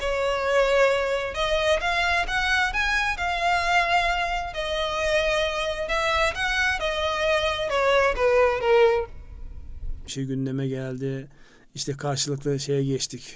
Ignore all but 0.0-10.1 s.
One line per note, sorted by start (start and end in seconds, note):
0.00 1.34 C#5
1.34 1.79 D#5
1.80 2.26 F5
2.27 2.73 F#5
2.73 3.17 G#5
3.17 4.53 F5
4.53 5.88 D#5
5.88 6.33 E5
6.35 6.79 F#5
6.79 7.69 D#5
7.69 8.14 C#5
8.15 8.60 B4
8.60 9.05 A#4